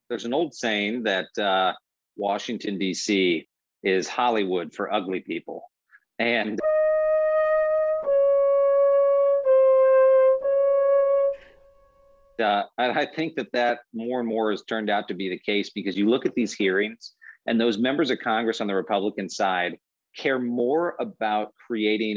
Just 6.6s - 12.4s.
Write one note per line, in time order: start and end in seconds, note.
6.60 8.03 D#5
8.03 9.44 C#5
9.44 10.39 C5
10.41 11.36 C#5